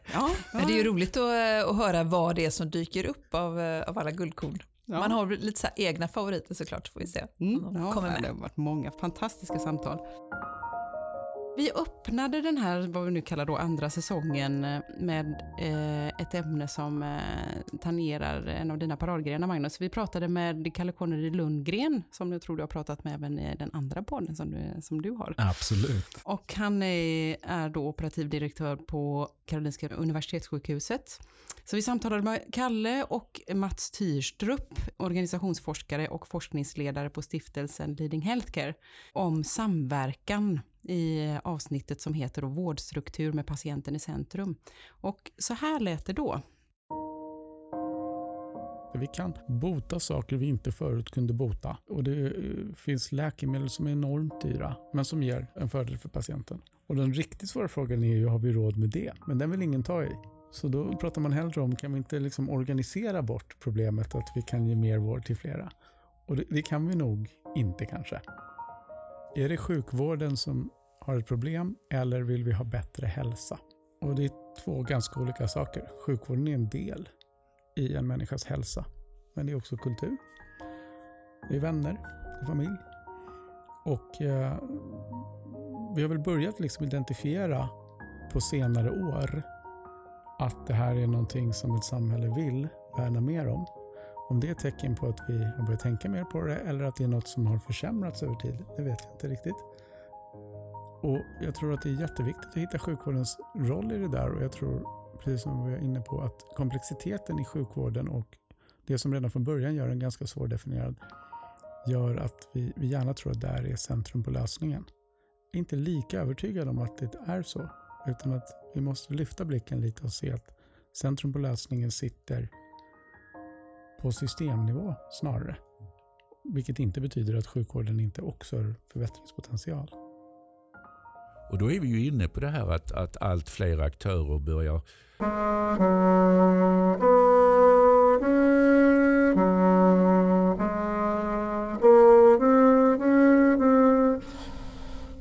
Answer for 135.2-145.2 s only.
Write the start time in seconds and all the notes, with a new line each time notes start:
135.20 G#3
135.78 F#3
136.98 B3
138.19 C#4
139.35 F#3
140.58 G#3
141.81 A#3
142.38 C4
142.98 C#4
143.58 C4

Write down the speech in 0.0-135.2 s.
Ja, ja. Det är ju roligt att, eh, att höra vad det är som dyker upp av, av alla guldkorn. Ja. Man har lite så egna favoriter såklart, får vi se. Mm, ja. Det har varit många fantastiska samtal. Vi öppnade den här, vad vi nu kallar då andra säsongen, eh, med eh, ett ämne som eh, tangerar en av dina paradgrenar, Magnus. Vi pratade med Kalle Connery Lundgren, som jag tror du har pratat med även i den andra podden som du, som du har. Absolut. Och han är, är då operativ direktör på Karolinska Universitetssjukhuset. Så vi samtalade med Kalle och Mats Tyrstrup, organisationsforskare och forskningsledare på stiftelsen Leading Healthcare, om samverkan i avsnittet som heter Vårdstruktur med patienten i centrum. Och så här lät det då. Vi kan bota saker vi inte förut kunde bota. Och Det eh, finns läkemedel som är enormt dyra, men som ger en fördel för patienten. Och Den riktigt svåra frågan är ju, har vi råd med det? Men den vill ingen ta i. Så då pratar man hellre om, kan vi inte liksom organisera bort problemet att vi kan ge mer vård till flera? Och det, det kan vi nog inte kanske. Är det sjukvården som har ett problem eller vill vi ha bättre hälsa? Och Det är två ganska olika saker. Sjukvården är en del i en människas hälsa, men det är också kultur. Det är vänner, det är familj. Och eh, vi har väl börjat liksom identifiera på senare år att det här är någonting som ett samhälle vill värna mer om. Om det är ett tecken på att vi har börjat tänka mer på det eller att det är något som har försämrats över tid, det vet jag inte riktigt. Och Jag tror att det är jätteviktigt att hitta sjukvårdens roll i det där och jag tror, precis som vi var inne på, att komplexiteten i sjukvården och det som redan från början gör den ganska svårdefinierad gör att vi, vi gärna tror att där är centrum på lösningen. Jag är inte lika övertygad om att det är så, utan att vi måste lyfta blicken lite och se att centrum på lösningen sitter på systemnivå snarare. Vilket inte betyder att sjukvården inte också har förbättringspotential. Och då är vi ju inne på det här att, att allt fler aktörer börjar